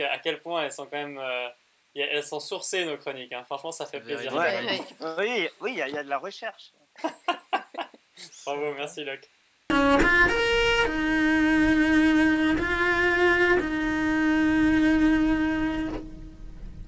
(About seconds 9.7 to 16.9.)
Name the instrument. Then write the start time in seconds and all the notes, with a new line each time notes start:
cello
9.70 C#4
10.03 F4
10.28 A#4
10.85 D#4
12.58 F4
13.59 D#4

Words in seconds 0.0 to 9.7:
à quel point elles sont quand même. euh, elles sont sourcées nos chroniques. hein. Franchement, ça fait plaisir. Ouais. Oui, oui, il y, a- il y a de la recherche. Bravo, merci Locke.